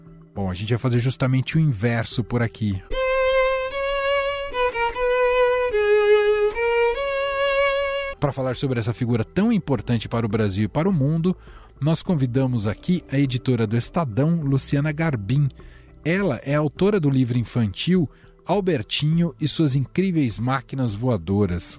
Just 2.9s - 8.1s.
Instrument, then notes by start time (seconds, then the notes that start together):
violin
2.92 C5
3.71 C#5
4.52 B4
4.72 A#4
4.94 B4
5.71 G#4
6.54 A#4
6.94 C#5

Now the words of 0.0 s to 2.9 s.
Bom, a gente vai fazer justamente o inverso por aqui.